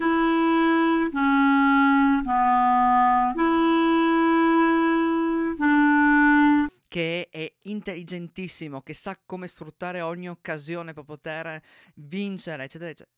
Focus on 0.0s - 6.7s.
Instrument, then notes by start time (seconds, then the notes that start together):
clarinet
0.00 E4
1.12 C#4
2.25 B3
3.34 E4
5.57 D4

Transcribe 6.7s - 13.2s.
che è intelligentissimo, che sa come sfruttare ogni occasione per poter vincere, eccetera, eccetera.